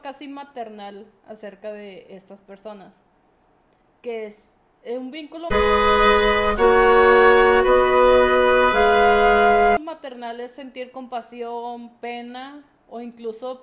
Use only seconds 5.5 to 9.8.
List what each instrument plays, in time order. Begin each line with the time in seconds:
5.50 bassoon G#3, clarinet G#4, oboe B4, flute D#5
6.56 bassoon A#3, clarinet F#4, oboe C#5, flute F#5
7.63 bassoon B3, oboe B4, flute D#5
8.71 bassoon G#3, clarinet G#4, flute F5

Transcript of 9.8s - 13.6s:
maternal es sentir compasión, pena o incluso